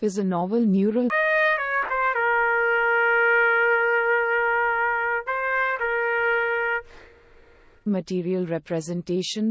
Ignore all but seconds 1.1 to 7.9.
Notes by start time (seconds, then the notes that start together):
1.10 D#5
1.57 C#5
1.89 C5
2.14 A#4
5.26 C5
5.80 A#4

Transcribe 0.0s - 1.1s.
is a novel neural